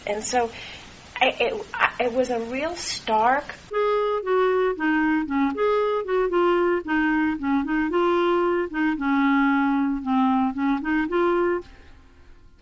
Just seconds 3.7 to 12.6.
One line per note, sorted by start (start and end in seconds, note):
3.70 4.22 G#4
4.22 4.75 F#4
4.76 5.26 D#4
5.26 5.52 C#4
5.54 6.04 G#4
6.04 6.29 F#4
6.29 6.81 F4
6.84 7.37 D#4
7.38 7.64 C#4
7.64 7.90 D#4
7.90 8.69 F4
8.70 8.96 D#4
8.97 10.02 C#4
10.02 10.53 C4
10.53 10.80 C#4
10.81 11.07 D#4
11.08 11.61 F4